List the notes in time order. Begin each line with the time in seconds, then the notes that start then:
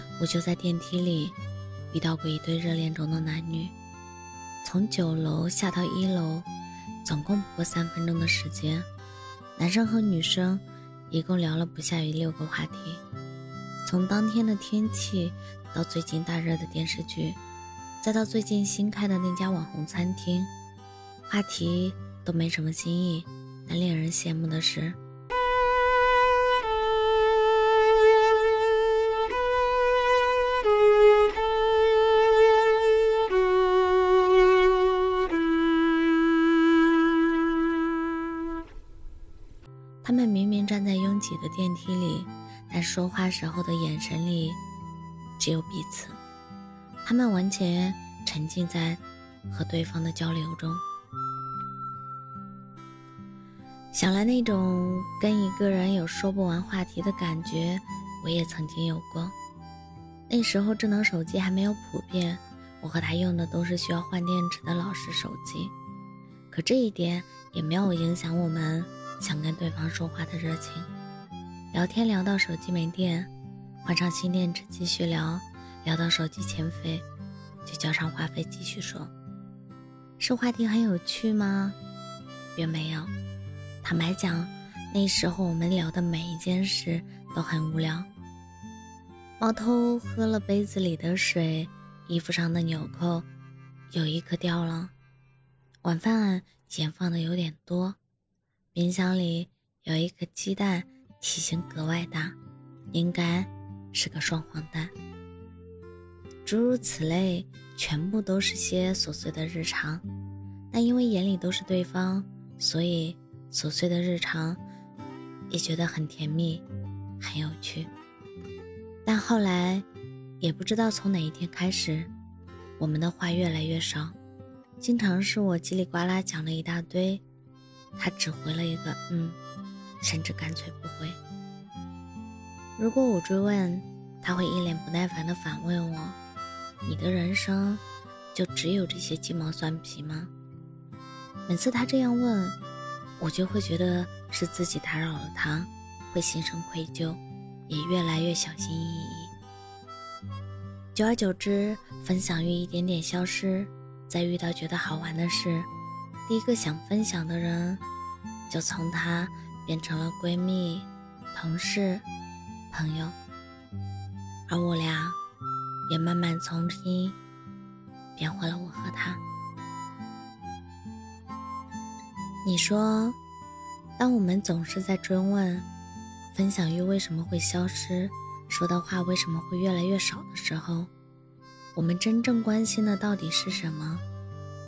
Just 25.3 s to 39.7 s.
25.30 B4
26.62 A4
29.31 B4
30.63 G#4
31.35 A4
33.29 F#4
35.30 E4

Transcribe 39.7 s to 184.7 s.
他们明明站在拥挤的电梯里，但说话时候的眼神里只有彼此，他们完全。沉浸在和对方的交流中，想来那种跟一个人有说不完话题的感觉，我也曾经有过。那时候智能手机还没有普遍，我和他用的都是需要换电池的老式手机。可这一点也没有影响我们想跟对方说话的热情。聊天聊到手机没电，换上新电池继续聊，聊到手机欠费。就交上话费继续说，是话题很有趣吗？并没有。坦白讲，那时候我们聊的每一件事都很无聊。猫偷喝了杯子里的水，衣服上的纽扣有一颗掉了。晚饭盐放的有点多，冰箱里有一颗鸡蛋，体型格外大，应该是个双黄蛋。诸如此类，全部都是些琐碎的日常，但因为眼里都是对方，所以琐碎的日常也觉得很甜蜜，很有趣。但后来，也不知道从哪一天开始，我们的话越来越少，经常是我叽里呱啦讲了一大堆，他只回了一个“嗯”，甚至干脆不回。如果我追问，他会一脸不耐烦地反问我。你的人生就只有这些鸡毛蒜皮吗？每次他这样问，我就会觉得是自己打扰了他，会心生愧疚，也越来越小心翼翼。久而久之，分享欲一点点消失。再遇到觉得好玩的事，第一个想分享的人，就从他变成了闺蜜、同事、朋友，而我俩。也慢慢从新变回了我和他。你说，当我们总是在追问分享欲为什么会消失，说的话为什么会越来越少的时候，我们真正关心的到底是什么？